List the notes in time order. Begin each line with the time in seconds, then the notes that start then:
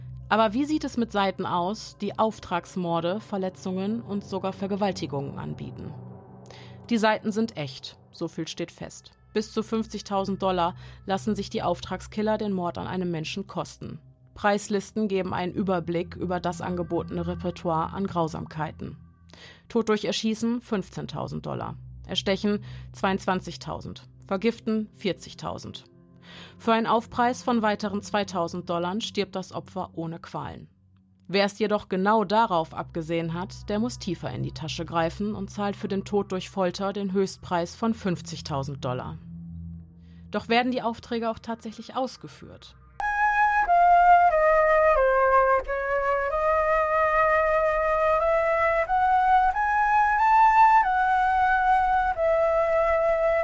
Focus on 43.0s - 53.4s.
43.00 G#5
43.66 F5
44.30 D#5
44.96 C5
45.66 C#5
46.30 D#5
48.19 E5
48.86 F#5
49.53 G#5
50.18 A5
50.83 F#5
52.15 E5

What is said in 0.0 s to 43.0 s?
Aber wie sieht es mit Seiten aus, die Auftragsmorde, Verletzungen und sogar Vergewaltigungen anbieten? Die Seiten sind echt, so viel steht fest. Bis zu 50.000 Dollar lassen sich die Auftragskiller den Mord an einem Menschen kosten. Preislisten geben einen Überblick über das angebotene Repertoire an Grausamkeiten. Tod durch Erschießen 15.000 Dollar. Erstechen 22.000. Vergiften 40.000. Für einen Aufpreis von weiteren 2.000 Dollar stirbt das Opfer ohne Qualen. Wer es jedoch genau darauf abgesehen hat, der muss tiefer in die Tasche greifen und zahlt für den Tod durch Folter den Höchstpreis von 50.000 Dollar. Doch werden die Aufträge auch tatsächlich ausgeführt?